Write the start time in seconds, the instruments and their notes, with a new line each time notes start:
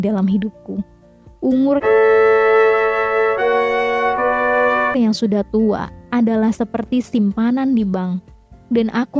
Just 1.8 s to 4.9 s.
1.81 tuba A3, trombone A4, horn C#5, trumpet E5
3.37 tuba A#3, trombone F#4, trumpet F#5
4.16 tuba B3, horn B4, trumpet D5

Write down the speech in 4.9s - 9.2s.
yang sudah tua adalah seperti simpanan di bank, dan aku